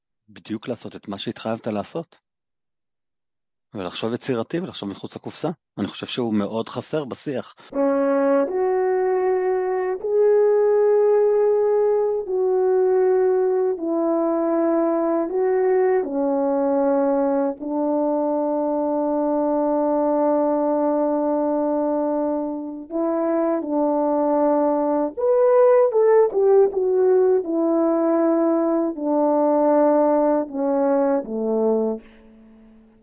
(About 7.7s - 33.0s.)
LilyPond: \new Staff \with { instrumentName = "horn" } { \time 4/4 \tempo 4 = 79 cis'4 fis'2 gis'4~ | gis'2 fis'2 | e'2 fis'4 cis'4~ | cis'4 d'2.~ |
d'1 | e'4 d'2 b'4 | a'8 g'8 fis'4 e'2 | d'2 cis'4 a4 | }